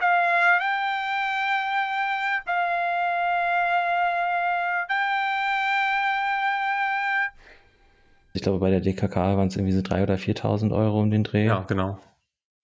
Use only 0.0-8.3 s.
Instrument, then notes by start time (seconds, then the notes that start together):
trumpet
0.00 F5
0.59 G5
2.46 F5
4.88 G5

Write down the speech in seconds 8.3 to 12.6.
Ich glaube, bei der DKK waren es irgendwie so 3.000 oder 4.000 Euro um den Dreh. Ja, genau.